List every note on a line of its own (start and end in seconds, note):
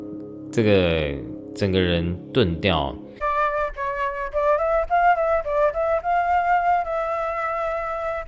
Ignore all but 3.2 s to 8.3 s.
3.20 3.72 D5
3.76 4.32 C#5
4.32 4.58 D5
4.58 4.86 E5
4.89 5.15 F5
5.15 5.43 E5
5.44 5.72 D5
5.73 6.01 E5
6.02 6.84 F5
6.84 8.24 E5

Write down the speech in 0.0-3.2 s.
这个整个人顿掉，